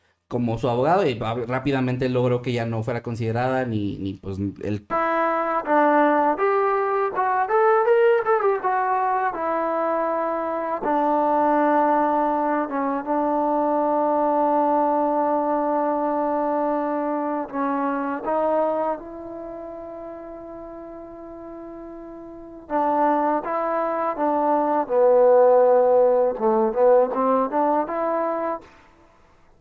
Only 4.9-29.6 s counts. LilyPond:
\new Staff \with { instrumentName = "trombone" } { \time 4/4 \tempo 4 = 81 e'4 d'4 g'4 fis'8 a'8 | ais'8 a'16 g'16 fis'4 e'2 | d'2~ d'8 cis'8 d'4~ | d'1~ |
d'4 cis'4 dis'4 e'4~ | e'1 | d'4 e'4 d'4 b4~ | b4 a8 b8 c'8 d'8 e'4 | }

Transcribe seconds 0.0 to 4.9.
como su abogado y rápidamente logró que ya no fuera considerada ni, ni pues el